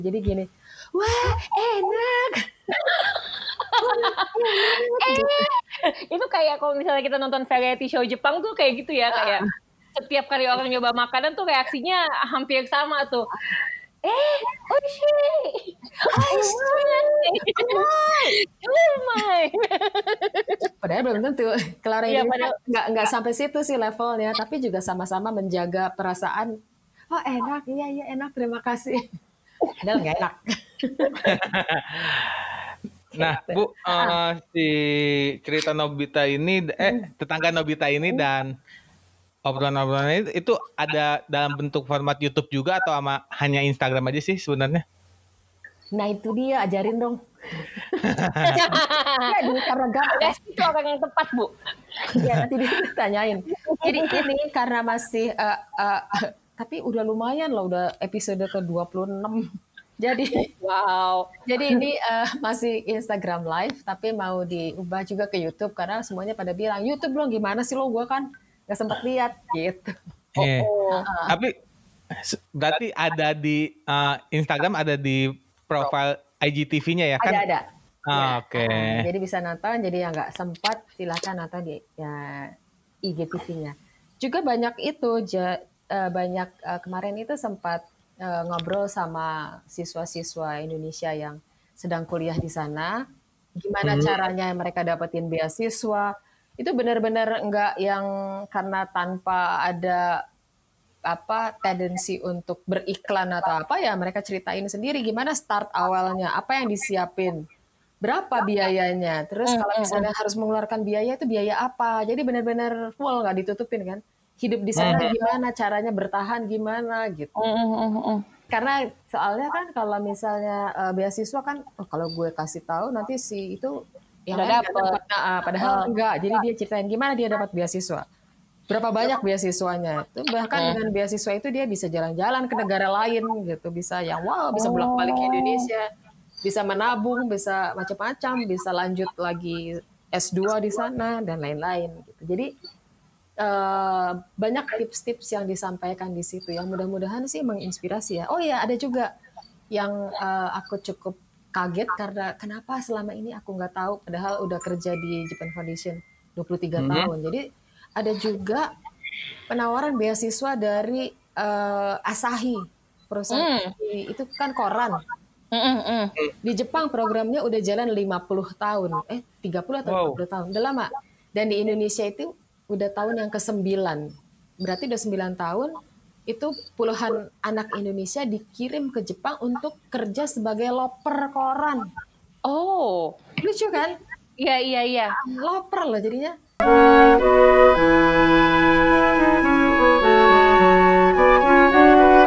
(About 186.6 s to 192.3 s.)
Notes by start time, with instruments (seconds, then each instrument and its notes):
186.60 bassoon A#3, clarinet C#4, oboe C#5, flute F#5
187.17 bassoon B3, clarinet F#4, oboe B4, flute D#5
187.74 bassoon E3, clarinet E4, flute G#5
188.88 bassoon E4
189.17 bassoon D#4
189.41 bassoon C#4, oboe C#5
189.77 bassoon B3
190.00 bassoon A3, clarinet F#4, flute A5
190.28 bassoon G#3
190.58 bassoon F#3
191.13 bassoon B3, oboe D5, flute G#5
191.39 bassoon C#4, clarinet F4, oboe C#5
191.69 bassoon D4, clarinet F#4, flute F#5
191.99 oboe B4